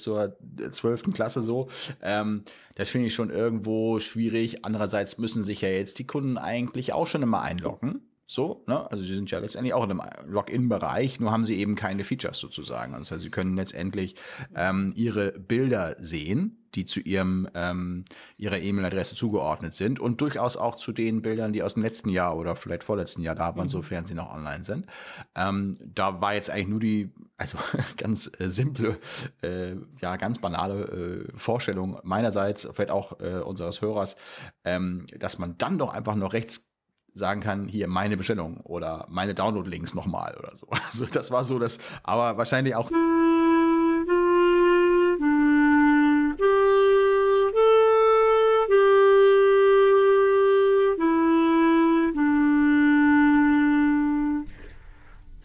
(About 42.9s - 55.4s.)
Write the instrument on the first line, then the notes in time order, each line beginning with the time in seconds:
clarinet
42.90 E4
44.05 F4
45.18 D4
46.39 G4
47.52 A4
48.67 G4
50.97 E4
52.13 D4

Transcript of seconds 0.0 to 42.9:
zur zwölften Klasse so. Ähm, das finde ich schon irgendwo schwierig. Andererseits müssen sich ja jetzt die Kunden eigentlich auch schon immer einloggen. So, ne? Also sie sind ja letztendlich auch in einem Login-Bereich, nur haben sie eben keine Features sozusagen. Das heißt, sie können letztendlich ähm, ihre Bilder sehen, die zu ihrem ähm, ihrer E-Mail-Adresse zugeordnet sind und durchaus auch zu den Bildern, die aus dem letzten Jahr oder vielleicht vorletzten Jahr da waren, sofern sie noch online sind. Ähm, da war jetzt eigentlich nur die, also ganz äh, simple, äh, ja ganz banale äh, Vorstellung meinerseits, vielleicht auch äh, unseres Hörers, ähm, dass man dann doch einfach noch rechts sagen kann, hier meine Bestellung oder meine Download-Links nochmal oder so. Also das war so das, aber wahrscheinlich auch